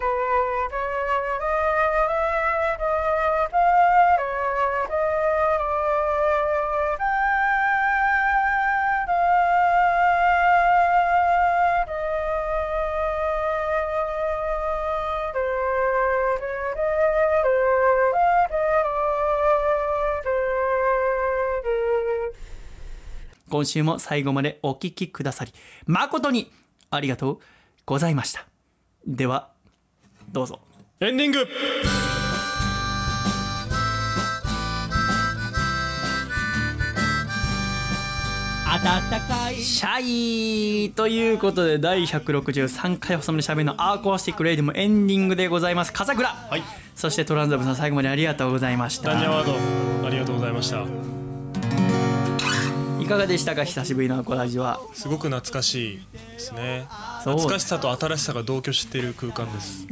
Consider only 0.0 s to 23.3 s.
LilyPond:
\new Staff \with { instrumentName = "flute" } { \time 4/4 \tempo 4 = 86 b'4 cis''4 dis''4 e''4 | dis''4 f''4 cis''4 dis''4 | d''2 g''2~ | g''4 f''2.~ |
f''4 dis''2.~ | dis''2 c''4. cis''8 | dis''4 c''4 f''8 dis''8 d''4~ | d''4 c''2 ais'4 | }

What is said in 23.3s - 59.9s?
今週も最後までお聞きくださり、誠にありがとうございました。では、どうぞ。エンディング。暖かい。シャイということで第163回細身のシャイボーイの acoustic radio もエンディングでございます。笠倉、はい。そしてトランザムさん最後までありがとうございました。ダンジャワードありがとうございましたいかがでしたか？久しぶりのアコラジは。すごく懐かしいですね。懐かしさと新しさが同居している空間です。